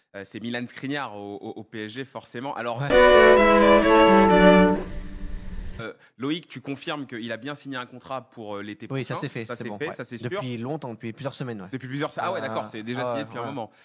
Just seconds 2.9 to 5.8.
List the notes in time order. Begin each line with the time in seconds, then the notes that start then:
2.90 B3 F#4 B4 D5
3.13 A3
3.36 G#3 E4 E5
3.61 D5
3.82 A3 A4 C#5
4.07 G3
4.28 F#3 D4 D5